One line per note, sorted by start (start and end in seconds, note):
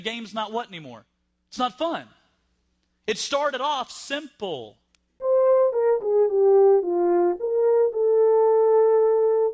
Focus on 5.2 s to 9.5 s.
5.20 5.73 C5
5.73 6.00 A#4
6.01 6.28 G#4
6.29 6.82 G4
6.82 7.36 F4
7.39 7.92 A#4
7.92 9.53 A4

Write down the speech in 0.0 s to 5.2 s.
the game's not what anymore? It's not fun. It started off simple,